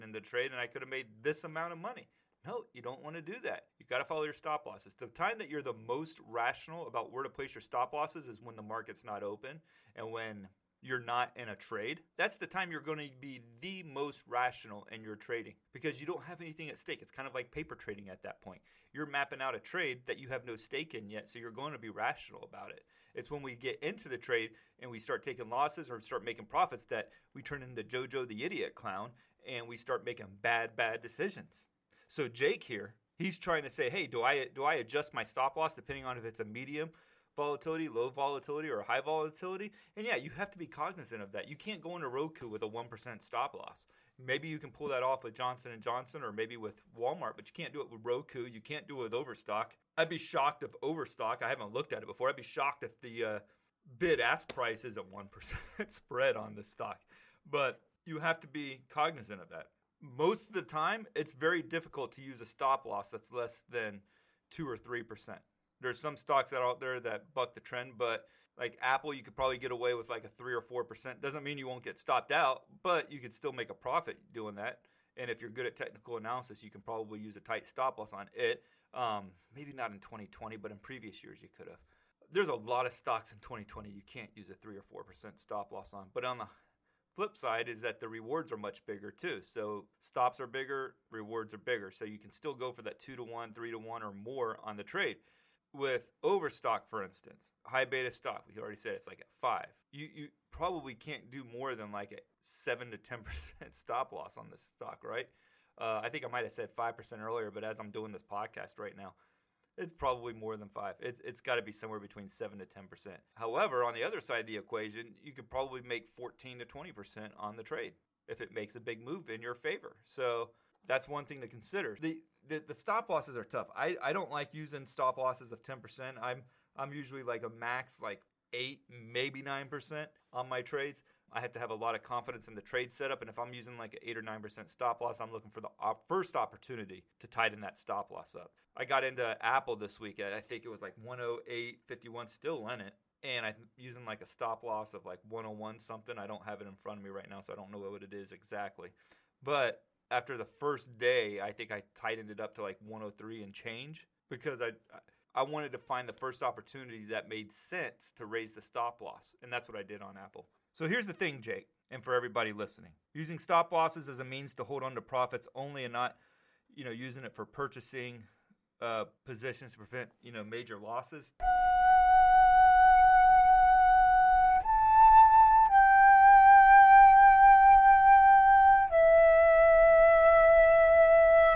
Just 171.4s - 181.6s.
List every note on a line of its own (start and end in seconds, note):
171.40 174.61 F#5
174.62 175.68 A5
175.68 178.89 G5
178.89 181.56 E5